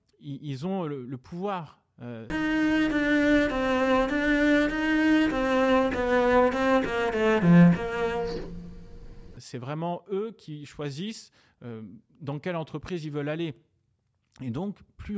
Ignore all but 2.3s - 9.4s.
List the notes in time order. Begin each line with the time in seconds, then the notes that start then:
2.30 D#4
2.90 D4
3.50 C4
4.09 D4
4.69 D#4
5.30 C4
5.94 B3
6.52 C4
6.85 A#3
7.13 A3
7.42 F3
7.75 A#3